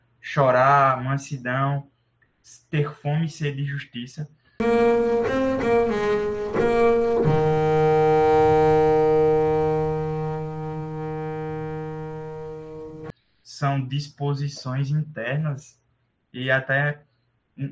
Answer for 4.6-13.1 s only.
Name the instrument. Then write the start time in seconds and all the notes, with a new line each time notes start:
double bass
4.60 A#3
5.27 C4
5.62 A#3
5.90 G#3
6.59 A#3
7.24 D#3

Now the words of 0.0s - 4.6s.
chorar, mansidão, ter fome e sede de justiça,